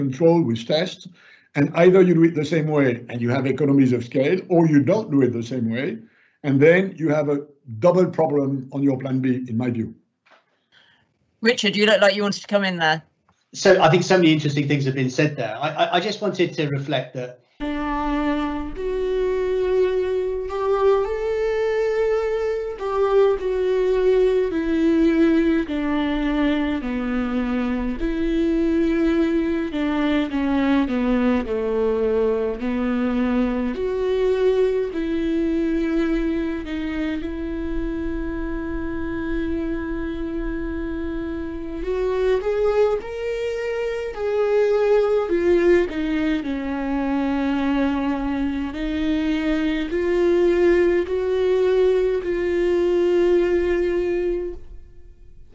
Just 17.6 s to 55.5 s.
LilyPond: \new Staff \with { instrumentName = "viola" } { \time 4/4 \tempo 4 = 52 d'4 fis'4. g'8 a'4~ | a'8 g'8 fis'4 e'4 d'4 | b4 e'4. d'8 cis'8 b8 | a4 b4 fis'4 e'4~ |
e'8 dis'8 e'2.~ | e'4 fis'8 gis'8 ais'4 gis'4 | f'8 dis'8 cis'2 dis'4 | f'4 fis'4 f'2 | }